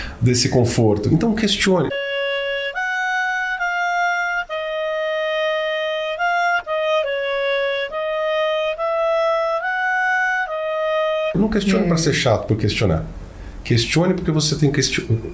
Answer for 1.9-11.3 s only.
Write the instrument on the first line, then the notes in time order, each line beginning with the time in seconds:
clarinet
1.90 C#5
2.74 F#5
3.58 F5
4.48 D#5
6.17 F5
6.66 D#5
7.04 C#5
7.90 D#5
8.76 E5
9.61 F#5
10.47 D#5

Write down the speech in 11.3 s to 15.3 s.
Não questione É. para ser chato por questionar. Questione porque você tem, questio...